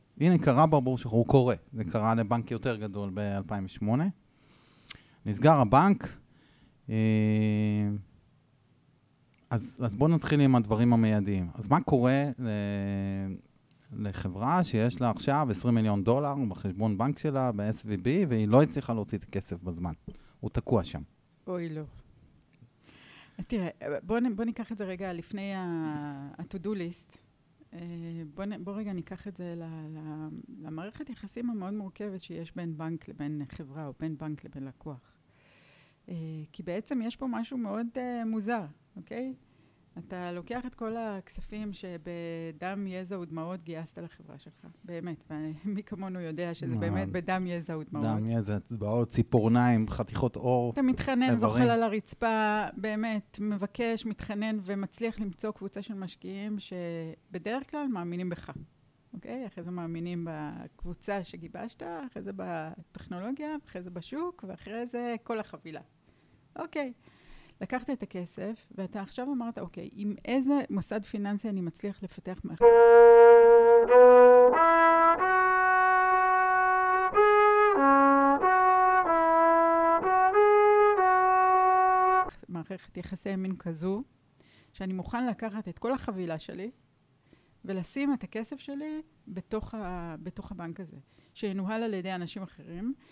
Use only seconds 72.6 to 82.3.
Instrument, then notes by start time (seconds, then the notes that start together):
trombone
72.60 A#3
73.87 B3
74.54 E4
75.19 F#4
77.14 G#4
77.76 C#4
78.41 F#4
79.05 E4
80.02 F#4
80.33 G#4
80.97 F#4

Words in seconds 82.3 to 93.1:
מערכת יחסי מין כזו, שאני מוכן לקחת את כל החבילה שלי, ולשים את הכסף שלי בתוך, ה, בתוך הבנק הזה, שינוהל על ידי אנשים אחרים,